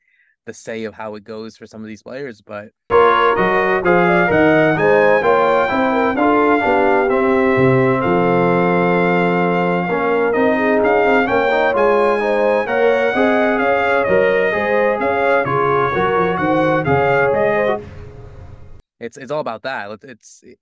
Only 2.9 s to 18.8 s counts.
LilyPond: <<
  \new Staff \with { instrumentName = "trumpet" } { \time 4/4 \tempo 4 = 129 cis''4 dis''4 f''4 fis''4 | gis''4 g''2 f''4~ | f''4 e''2 f''4~ | f''1 |
dis''4 f''4 g''4 gis''4~ | gis''4 fis''2 f''4 | dis''2 f''4 cis''4~ | cis''4 fis''4 f''4 dis''4 | }
  \new Staff \with { instrumentName = "horn" } { \time 4/4 ais'2 c''8 d''8 dis''4 | c''4 cis''4 c''8 ais'8 a'4 | g'2. a'4~ | a'2. ais'4~ |
ais'8 gis'4. cis''2 | c''4 cis''4 dis''4 cis''4~ | cis''4 c''4 cis''4 gis'4 | ais'4 c''4 cis''4. c''8 | }
  \new Staff \with { instrumentName = "trombone" } { \time 4/4 f'4 fis'4 gis'4 ais'4 | dis'4 f'4 e'4 f'4 | d'4 c'2.~ | c'2. cis'4 |
dis'2 cis'8 dis'8 f'4 | dis'4 ais'4 gis'2 | ais'4 gis'2 f'4 | fis'2 gis'4.~ gis'16 fis'16 | }
  \new Staff \with { instrumentName = "tuba" } { \time 4/4 ais4 fis4 f4 dis4 | gis4 ais4 c'4 d'4 | b4 c'4 c4 f4~ | f2. ais4 |
c'4 cis'8 c'8 ais4 gis4~ | gis4 ais4 c'4 cis'4 | fis4 gis4 cis'4 cis4 | fis8 f8 dis4 cis4 gis4 | }
>>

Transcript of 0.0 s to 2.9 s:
the say of how it goes for some of these players, but